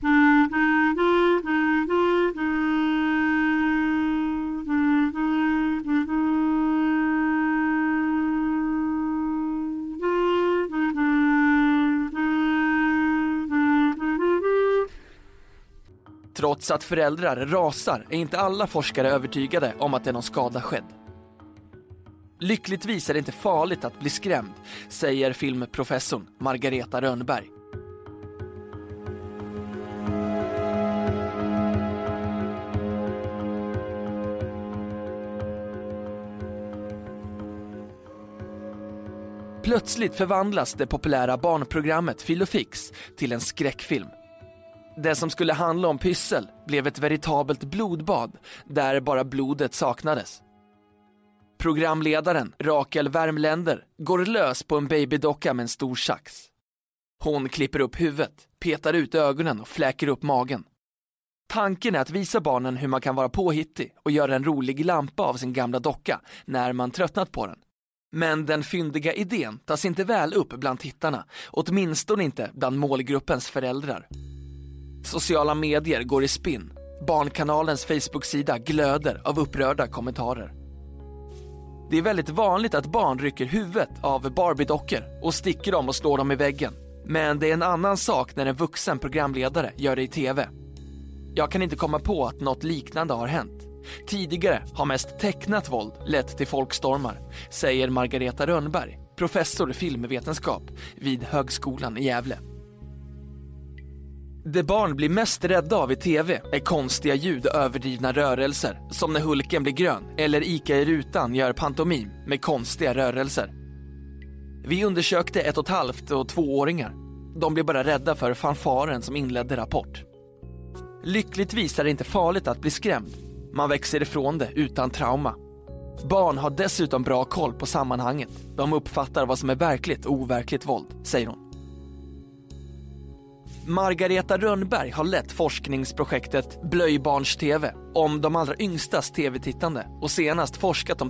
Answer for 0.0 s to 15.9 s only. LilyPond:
\new Staff \with { instrumentName = "clarinet" } { \time 4/4 \tempo 4 = 129 d'4 dis'4 f'4 dis'4 | f'4 dis'2.~ | dis'2 d'4 dis'4~ | dis'8 d'8 dis'2.~ |
dis'1~ | dis'4. f'4. dis'8 d'8~ | d'2 dis'2~ | dis'4 d'4 dis'8 f'8 g'4 | }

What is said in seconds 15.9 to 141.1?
Trots att föräldrar rasar är inte alla forskare övertygade om att det är någon skada skedd. Lyckligtvis är det inte farligt att bli skrämd, säger filmprofessorn Margareta Rönnberg. Plötsligt förvandlas det populära barnprogrammet Filofix till en skräckfilm. Det som skulle handla om pyssel blev ett veritabelt blodbad där bara blodet saknades. Programledaren Rakel Värmländer går lös på en babydocka med en stor sax. Hon klipper upp huvudet, petar ut ögonen och fläker upp magen. Tanken är att visa barnen hur man kan vara påhittig och göra en rolig lampa av sin gamla docka när man tröttnat på den. Men den fyndiga idén tas inte väl upp bland tittarna, åtminstone inte bland målgruppens föräldrar. Sociala medier går i spinn. Barnkanalens Facebook-sida glöder av upprörda kommentarer. Det är väldigt vanligt att barn rycker huvudet av Barbie-dockor och sticker dem och slår dem i väggen. Men det är en annan sak när en vuxen programledare gör det i TV. Jag kan inte komma på att något liknande har hänt. Tidigare har mest tecknat våld lett till folkstormar, säger Margareta Rönnberg, professor i filmvetenskap vid Högskolan i Gävle. Det barn blir mest rädda av i TV är konstiga ljud och överdrivna rörelser, som när Hulken blir grön eller Ica i rutan gör pantomim med konstiga rörelser. Vi undersökte ett och ett halvt och tvååringar. De blev bara rädda för fanfaren som inledde Rapport. Lyckligtvis är det inte farligt att bli skrämd. Man växer ifrån det utan trauma. Barn har dessutom bra koll på sammanhanget. De uppfattar vad som är verkligt och overkligt våld, säger hon. Margareta Rönnberg har lett forskningsprojektet Blöjbarns-TV om de allra yngstas tv-tittande och senast forskat om